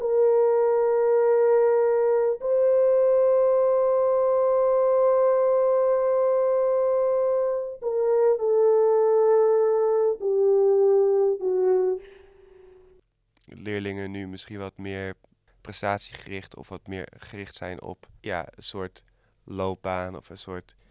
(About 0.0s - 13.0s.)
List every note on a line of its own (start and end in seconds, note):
0.00 2.40 A#4
2.41 7.81 C5
7.82 8.38 A#4
8.38 10.18 A4
10.20 11.40 G4
11.40 12.00 F#4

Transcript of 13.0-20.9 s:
leerlingen nu misschien wat meer prestatiegericht of wat meer gericht zijn op ja, een soort loopbaan of een soort